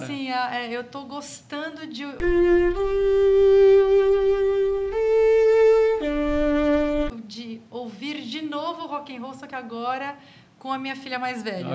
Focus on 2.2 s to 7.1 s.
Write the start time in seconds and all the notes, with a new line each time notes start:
2.20 F4
2.75 G4
4.92 A4
6.00 D4